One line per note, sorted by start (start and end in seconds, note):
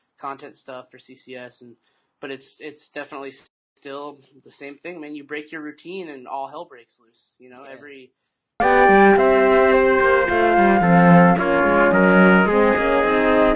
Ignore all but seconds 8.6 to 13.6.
8.60 8.88 B3
8.60 10.25 G4
8.60 9.15 D5
8.60 9.17 G5
8.88 9.15 G3
9.16 9.98 C4
9.16 10.81 C5
9.16 9.71 E5
9.71 10.26 C5
9.99 10.27 A#3
10.26 10.57 A3
10.26 10.81 F4
10.26 11.38 F5
10.57 10.80 G3
10.80 11.35 F3
10.80 11.37 C4
10.80 11.36 A4
11.37 11.63 A#3
11.37 12.47 C#4
11.37 11.93 F4
11.37 11.91 C#5
11.63 11.91 G#3
11.91 12.45 F#3
11.91 12.47 A#4
11.91 13.55 D#5
12.45 12.72 G#3
12.45 12.77 C4
12.45 13.55 G#4
12.76 13.03 A#3
12.76 13.03 C#4
13.03 13.55 C4
13.03 13.55 D#4